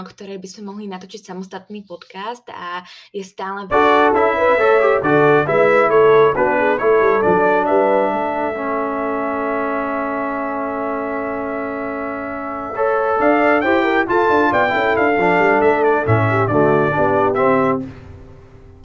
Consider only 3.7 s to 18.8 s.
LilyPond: <<
  \new Staff \with { instrumentName = "trumpet" } { \time 4/4 \tempo 4 = 136 d''4 e''2 d''4 | e''4 cis''4 b'4 cis''4 | d''4 e''2.~ | e''1~ |
e''1~ | e''4. f''4 g''4 a''8~ | a''8 g''4 f''4. e''8 d''8 | e''4 d''2 e''4 | }
  \new Staff \with { instrumentName = "horn" } { \time 4/4 a'4. b'8 cis''4 a'4 | b'4 a'4 fis'8 gis'8 a'4~ | a'4 b'4 a'2~ | a'1~ |
a'1~ | a'8 cis''4 d''4 c''8 ais'8 a'8~ | a'8 d''8 a'2.~ | a'8 g'8 fis'4 g'2 | }
  \new Staff \with { instrumentName = "trombone" } { \time 4/4 fis'4 e'4 a'8 g'8 fis'4 | e'2 d'4 e'4 | d'2. cis'4~ | cis'1~ |
cis'1~ | cis'8 a'2 g'4 f'8~ | f'4 e'4 d'2 | cis'4 a4 d'4 c'4 | }
  \new Staff \with { instrumentName = "tuba" } { \time 4/4 d'4 cis'4 a4 d4 | gis4 a4 b4 a8 g8 | fis4 g4 a2~ | a1~ |
a1~ | a4. d'4 e'4 f'8 | d'8 b8 cis'8 d'8 f8 g8 a4 | a,4 d4 b4 c'4 | }
>>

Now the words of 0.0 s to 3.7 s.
o ktorej by sme mohli natočiť samostatný podcast a je stále